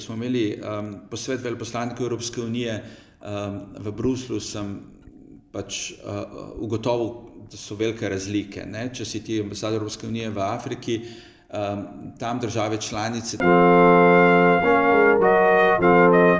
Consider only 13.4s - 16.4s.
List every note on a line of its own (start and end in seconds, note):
13.40 14.60 F3
13.40 14.62 C4
13.40 14.62 A4
13.40 15.18 F5
14.62 14.91 A#3
14.62 15.20 C#4
14.62 15.79 A#4
14.91 15.19 G#3
15.19 15.78 F#3
15.19 15.79 F#4
15.19 15.80 D#5
15.78 16.38 F3
15.78 16.39 C4
15.78 16.38 A4
15.78 16.11 F5
16.11 16.39 D#5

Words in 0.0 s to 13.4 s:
smo imeli um, posvet veleposlanikov Evropske unije um, v Bruslu, sem pač uh, ugotovil, da so velike razlike. Ne? Če si ti ambasador Evropske unije v Afriki, uh, um, tam države članice